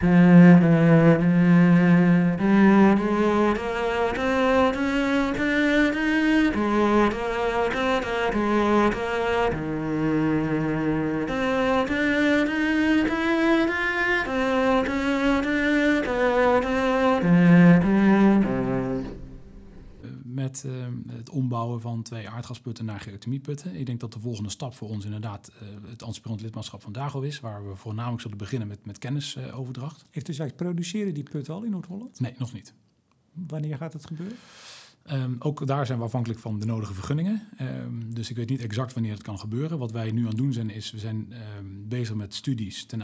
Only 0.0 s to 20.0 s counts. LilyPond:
\new Staff \with { instrumentName = "cello" } { \time 4/4 \tempo 4 = 101 f4 e4 f2 | g4 gis4 ais4 c'4 | cis'4 d'4 dis'4 gis4 | ais4 c'8 ais8 gis4 ais4 |
dis2. c'4 | d'4 dis'4 e'4 f'4 | c'4 cis'4 d'4 b4 | c'4 f4 g4 c4 | }